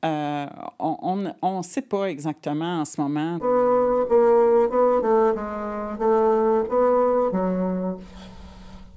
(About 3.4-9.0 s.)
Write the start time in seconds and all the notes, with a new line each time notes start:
3.40 B3
4.08 A#3
4.69 B3
5.01 A3
5.34 G#3
5.98 A3
6.68 B3
7.31 F#3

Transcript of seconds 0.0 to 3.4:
on ne sait pas exactement en ce moment.